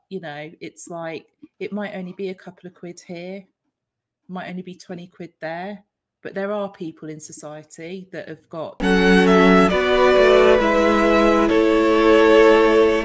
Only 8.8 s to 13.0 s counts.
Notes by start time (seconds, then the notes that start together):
8.80 F#3 C#4 A4 F#5
9.26 E5
9.68 B3 F#4 B4 D5
10.17 A3
10.59 G#3 E4 E5
11.48 A3 A4 C#5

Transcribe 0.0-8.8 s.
you know, it's like it might only be a couple of quid here, might only be 20 quid there. But there are people in society that have got,